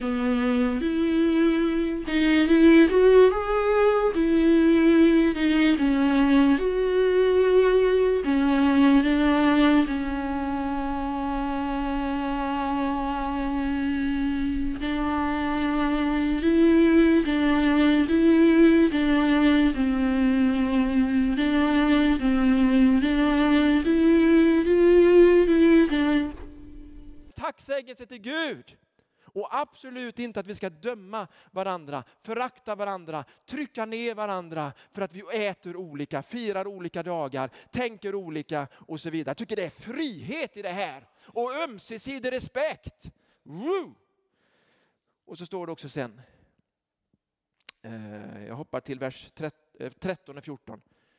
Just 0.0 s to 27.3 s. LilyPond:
\new Staff \with { instrumentName = "viola" } { \time 4/4 \tempo 4 = 73 b4 e'4. dis'8 e'8 fis'8 | gis'4 e'4. dis'8 cis'4 | fis'2 cis'4 d'4 | cis'1~ |
cis'2 d'2 | e'4 d'4 e'4 d'4 | c'2 d'4 c'4 | d'4 e'4 f'4 e'8 d'8 | }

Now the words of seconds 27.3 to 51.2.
tacksägelse till Gud. Och absolut inte att vi ska döma varandra, förakta varandra, trycka ner varandra för att vi äter olika, firar olika dagar, tänker olika och så vidare. Jag tycker det är frihet i det här och ömsesidig respekt. Woo! Och så står det också sen, eh, jag hoppar till vers 13 eh, och 14.